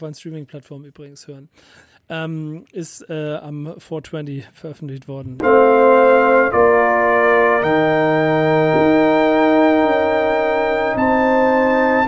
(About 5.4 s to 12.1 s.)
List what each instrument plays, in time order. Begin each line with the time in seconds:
5.40 tuba A3, trombone C4, horn C5, trumpet F5
6.50 tuba A#3, trombone F4, horn A#4, trumpet D5
7.61 tuba D#3, trombone D#4, trumpet G5
8.76 tuba D#4
9.83 tuba C#4
10.95 tuba C4, horn C5, trumpet A5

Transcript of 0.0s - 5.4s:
einer Streaming-Plattform übrigens hören. Ähm, ist äh, am 420 veröffentlicht worden.